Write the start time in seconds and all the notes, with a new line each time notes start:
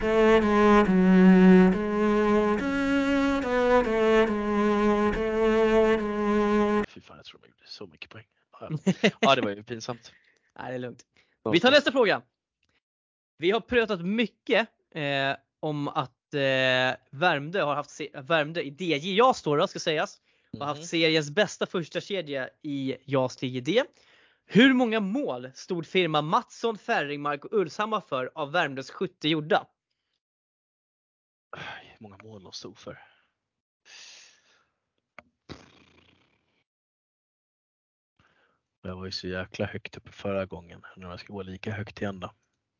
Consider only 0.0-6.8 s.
0.00 A3
0.42 G#3
0.86 F#3
1.73 G#3
2.59 C#4
3.42 B3
3.85 A3
4.27 G#3
5.14 A3
5.98 G#3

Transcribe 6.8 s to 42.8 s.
Fy fan, jag tror de gjorde så mycket poäng. Ja, ja det var ju pinsamt. nej, det är lugnt. Vi tar nästa fråga. Vi har pratat mycket eh, om att eh, Värmdö har haft, Värmdö i DJ jag står då ska sägas, och haft mhm. seriens bästa första kedja i JAS D. Hur många mål stod firma Mattsson, Färringmark och Ulshammar för av Värmdös 70 gjorda? Hur många mål de stod för? Jag var ju så jäkla högt uppe förra gången. Nu jag ska gå lika högt igen då.